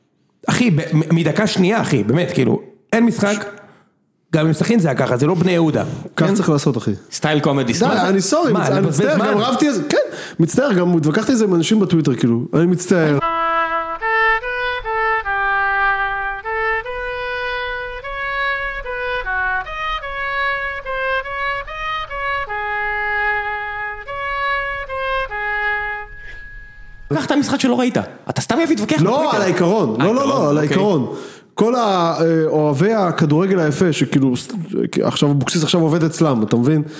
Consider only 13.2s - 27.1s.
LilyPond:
\new Staff \with { instrumentName = "oboe" } { \time 4/4 \tempo 4 = 149 e'2 a'4 b'4 | a'4 g'2. | a'4 b'2. | cis''2 b'4 fis'4 |
dis''4 cis''2 c''4 | cis''4 dis''4 cis''4 gis'4~ | gis'2. cis''4~ | cis''4 c''4 gis'2 | }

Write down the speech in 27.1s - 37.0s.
לקחת משחק שלא ראית. אתה סתם אוהב להתווכח לא, בטוויטר. על העיקרון, אה, לא, לא, לא, על אוקיי. העיקרון. כל האוהבי הכדורגל היפה, שכאילו, עכשיו אבוקסיס עכשיו עובד אצלם, אתה מבין?